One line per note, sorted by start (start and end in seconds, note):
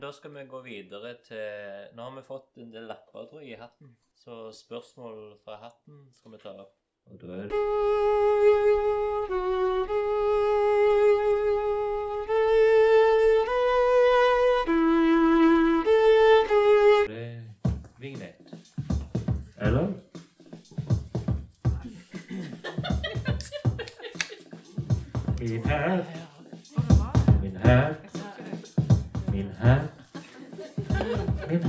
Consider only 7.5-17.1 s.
7.50 9.28 G#4
9.28 9.87 F#4
9.87 12.26 G#4
12.26 13.46 A4
13.46 14.66 B4
14.66 15.85 E4
15.85 16.45 A4
16.48 17.07 G#4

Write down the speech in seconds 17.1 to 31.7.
det vignett. Eller? Min hatt, min hatt, min hatt, min